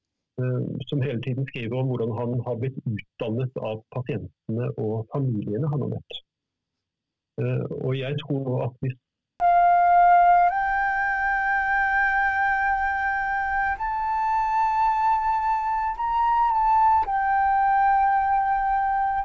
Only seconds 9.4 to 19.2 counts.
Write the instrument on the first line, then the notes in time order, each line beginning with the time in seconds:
flute
9.40 F5
10.49 G5
13.77 A5
15.97 A#5
16.51 A5
17.06 G5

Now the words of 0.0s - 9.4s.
Ehm, som hele tiden skriver om hvordan han har blitt utdannet av pasientene og familiene han har møtt. Ehm, og jeg tror at hvis